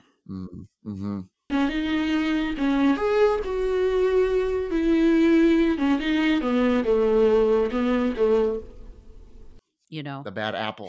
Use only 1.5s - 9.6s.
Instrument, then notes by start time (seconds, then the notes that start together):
viola
1.50 C#4
1.68 D#4
2.57 C#4
2.96 G#4
3.44 F#4
4.70 E4
5.77 C#4
5.99 D#4
6.41 B3
6.84 A3
7.71 B3
8.16 A3